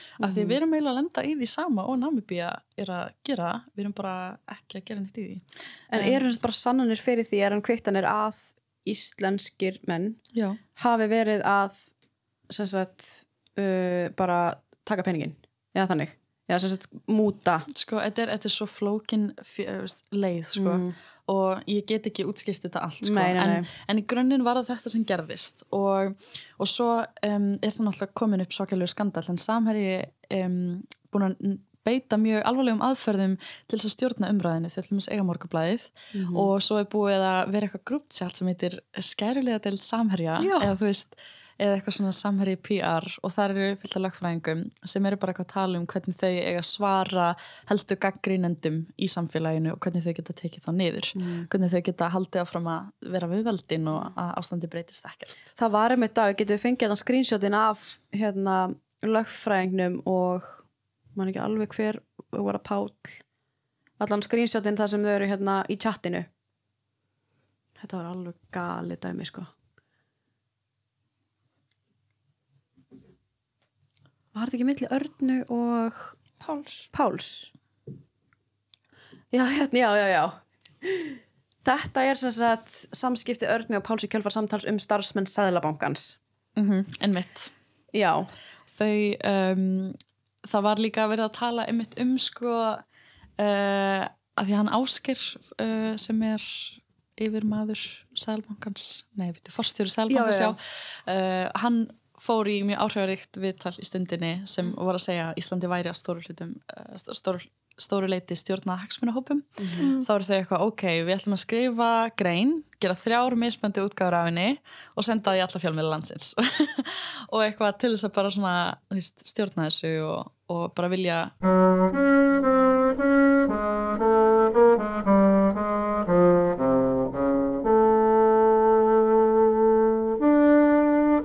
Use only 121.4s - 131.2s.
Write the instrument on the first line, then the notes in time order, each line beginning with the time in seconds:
bassoon
121.42 F#3
121.92 C#4
122.42 C4
122.98 C#4
123.47 G#3
123.98 A3
124.53 A#3
124.77 G#3
125.05 G3
125.54 G#3
126.06 F3
126.56 C3
127.12 C#3
127.63 A3
130.18 D4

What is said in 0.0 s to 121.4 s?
af því við erum eiginlega að lenda í því sama og Namibía er að gera við erum bara ekki að gera neitt í því. En eru þess bara sannanir fyrir því er hann kvittanir að íslenskir menn Já, hafi verið að sagt uh, bara taka peningin eða þannig, sem sagt múta sko, þetta er, þetta er svo flókin fjö, leið, sko Mhm. og ég get ekki útskýrst þetta allt sko. Nei, nei, nei. En, en í grunninn var það þetta sem gerðist og, og svo um, er það náttúrulega komin upp svakalegu skandal en samherji um, búin að beita mjög alvarlegum aðferðum til þess að stjórna umræðinu til þess eiga morgublaðið Mhm. og svo er búið að vera eitthvað grúptsjált sem heitir skærulega deild samherja Já. eða þú veist eða eitthvað svona samherji PR og það eru fyllt af lagfræðingum sem eru bara eitthvað að tala um hvernig þau eiga svara helstu gaggrínendum í samfélaginu og hvernig þau geta tekið þá niður. Hvernig þau geta haldið áfram að vera við veldin og að ástandi breytist ekkert. Það var um dag, getur við fengið hérna screenshotin af hérna lögfræðingnum og man ekki alveg hver var að pál allan screenshotin þar sem þau eru hérna í chattinu þetta var alveg gali dæmi sko. Var þetta ekki milli Örnu og Páls. Páls? Já, hérna, já, já, já. Þetta er sem sagt samskipti Örnu og Páls í kjölfar samtals um starfsmenn Sæðlabankans mm -hmm. en mitt já, þau um, það var líka verið að tala einmitt um sko uh, að því hann Ásker uh, sem er yfir maður Sælbankans, nei, veitu, forstjóri Sælbankans, Já, já, já, Uh, hann fór í mjög áhrifaríkt viðtal í stundinni sem var að segja að Íslandi væri að stóru hlutum uh, stóru, stóru leiti stjórna hagsmunahópum þá eru þau eitthvað, ok, við ætlum að skrifa grein, gera þrjár mismöndi útgáður af henni og senda það í alla fjölmiðla landsins og eitthvað til þess að bara svona veist, stjórna þessu og, og bara vilja